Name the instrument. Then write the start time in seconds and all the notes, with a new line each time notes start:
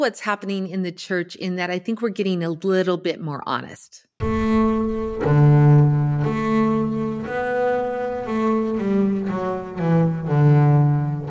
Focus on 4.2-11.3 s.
double bass
4.20 A3
5.24 D3
6.24 A3
7.26 B3
8.27 A3
8.78 G3
9.29 F#3
9.78 E3
10.27 D3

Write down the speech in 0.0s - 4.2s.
what's happening in the church in that I think we're getting a little bit more honest